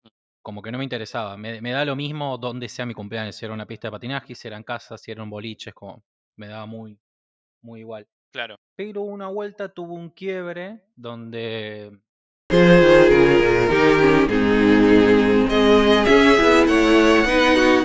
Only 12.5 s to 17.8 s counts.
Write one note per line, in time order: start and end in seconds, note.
12.50 12.81 F3
12.50 13.69 F4
12.50 13.69 G#4
12.50 13.09 C5
12.81 13.11 D#3
13.09 13.39 C#3
13.09 14.28 A#4
13.39 13.69 A#2
13.69 14.27 D#3
13.69 13.99 D#4
13.69 14.28 G4
13.99 14.29 C#4
14.27 15.46 G#2
14.27 16.06 C4
14.27 15.49 D#4
14.27 15.47 G#4
15.46 16.06 G#3
15.46 16.68 G#4
15.46 16.05 D#5
16.05 16.35 C#4
16.05 16.38 C#4
16.05 16.64 E5
16.37 16.67 B3
16.37 17.26 E4
16.67 17.25 A3
16.67 17.27 C#5
16.67 17.85 F#5
17.25 17.84 B3
17.25 17.85 D#4
17.25 17.55 B4
17.55 17.84 F#4